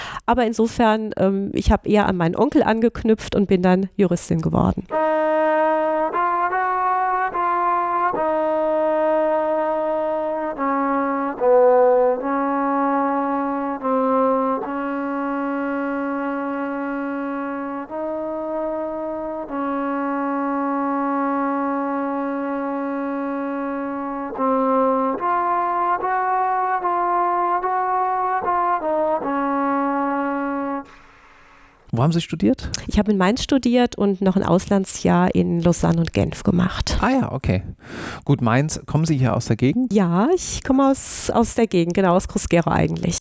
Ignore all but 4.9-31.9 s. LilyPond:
\new Staff \with { instrumentName = "trombone" } { \time 4/4 \tempo 4 = 74 dis'4. f'8 fis'4 f'4 | dis'2. cis'4 | b4 cis'2 c'4 | cis'1 |
dis'2 cis'2~ | cis'1 | c'4 f'4 fis'4 f'4 | fis'4 f'8 dis'8 cis'2 | }